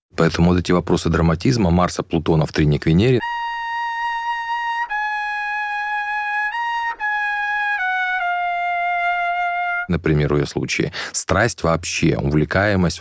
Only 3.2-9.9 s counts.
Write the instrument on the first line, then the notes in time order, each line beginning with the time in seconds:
trumpet
3.20 A#5
4.89 G#5
6.51 A#5
6.98 G#5
7.78 F#5
8.19 F5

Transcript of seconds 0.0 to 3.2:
Поэтому вот эти вопросы драматизма, Марса, Плутона в трине Венере,